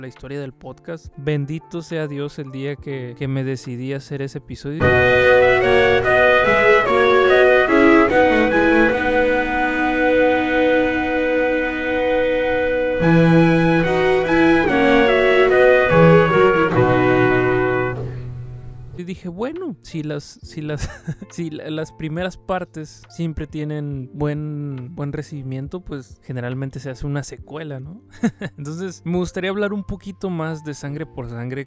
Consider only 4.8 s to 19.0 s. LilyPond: <<
  \new Staff \with { instrumentName = "trumpet" } { \time 4/4 \tempo 4 = 146 dis''4. e''8 fis''4 dis''4 | e''4 cis''4 dis''4 e''4 | fis''4 gis''4 fis''2~ | fis''1~ |
fis''1 | gis''2 fis''4 gis''4 | fis''4 e''4 dis''4 cis''4~ | cis''4 b'2. | }
  \new Staff \with { instrumentName = "clarinet" } { \time 4/4 b'2 cis''4 b'4~ | b'4 cis''4. b'8 gis'4 | b'1~ | b'1~ |
b'1~ | b'1 | cis''2 b'2 | ais'4 fis'2. | }
  \new Staff \with { instrumentName = "viola" } { \time 4/4 fis'1 | gis'4 fis'2 e'4 | dis'4 e'4 dis'2~ | dis'1~ |
dis'1 | e'2 fis'4 e'4 | cis'4 fis'2 gis'4 | fis'8 e'8 dis'2. | }
  \new Staff \with { instrumentName = "double bass" } { \time 4/4 b,4 b4 ais4 b4 | gis4 ais4 b4 cis'4 | b8 a8 gis8 a8 b2~ | b1~ |
b1 | e2 dis'4 e'4 | ais2 b4 e4 | fis4 b,2. | }
>>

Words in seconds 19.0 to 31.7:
Y dije, bueno, si las, si las, si la- las primeras partes siempre tienen buen, buen recibimiento, pues generalmente se hace una secuela, ¿no? Entonces, me gustaría hablar un poquito más de sangre por sangre.